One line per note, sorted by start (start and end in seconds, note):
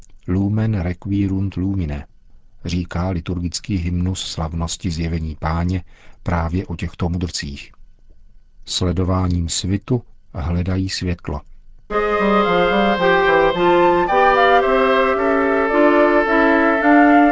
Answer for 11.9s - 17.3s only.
11.90 12.16 G#3
11.90 12.99 G#4
11.90 14.07 C5
11.90 12.43 D#5
12.19 12.46 G3
12.43 12.70 F3
12.43 12.97 F5
12.70 12.97 G3
12.97 13.24 F3
12.97 13.55 G4
12.97 13.53 G5
13.26 13.53 E3
13.53 14.08 F3
13.53 14.09 F4
13.53 14.08 A5
14.07 14.63 B3
14.07 15.70 G4
14.07 14.61 D5
14.07 14.35 G5
14.35 14.61 F5
14.61 15.15 C4
14.61 15.15 C5
14.61 15.68 E5
15.15 15.69 C#4
15.15 17.32 A4
15.68 16.25 D4
15.68 16.25 F4
15.68 16.23 D5
16.25 16.80 C#4
16.25 16.78 E4
16.25 16.81 E5
16.78 17.32 D4
16.78 17.32 F5